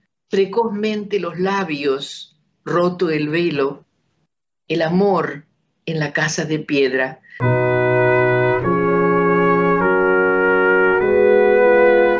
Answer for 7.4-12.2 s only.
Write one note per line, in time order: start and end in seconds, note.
7.40 8.60 B2
7.40 8.61 D#4
7.40 8.62 F#4
7.40 8.61 B4
8.61 9.79 F3
8.61 11.01 C#4
8.61 9.82 G#4
8.61 9.81 C#5
9.79 10.98 F#3
9.79 11.61 F#4
9.79 11.00 A#4
11.00 12.20 G#3
11.00 12.20 B3
11.00 12.19 B4
11.61 12.20 F4